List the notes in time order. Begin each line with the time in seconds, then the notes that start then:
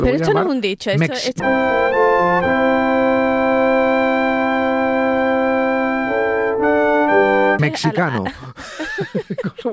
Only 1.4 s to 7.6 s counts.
1.40 C4 E4 C5 G5
1.70 A#3
1.92 A3 F4 A5
2.18 F3
2.41 C4 E4 G5
6.06 C#4 A4
6.58 D4 F#5
7.07 G3 B4 G5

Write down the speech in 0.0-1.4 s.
Pero voy a esto no es un dicho, esto,